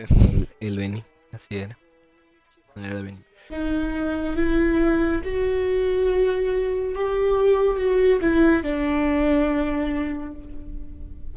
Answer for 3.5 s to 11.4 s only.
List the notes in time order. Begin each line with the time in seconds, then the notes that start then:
3.50 D#4
4.36 E4
5.24 F#4
6.94 G4
7.77 F#4
8.21 E4
8.62 D4